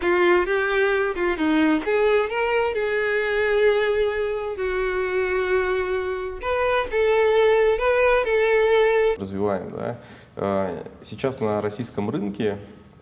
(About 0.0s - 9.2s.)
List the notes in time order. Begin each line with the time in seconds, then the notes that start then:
0.01 F4
0.46 G4
1.15 F4
1.37 D#4
1.85 G#4
2.29 A#4
2.74 G#4
4.56 F#4
6.41 B4
6.91 A4
7.78 B4
8.24 A4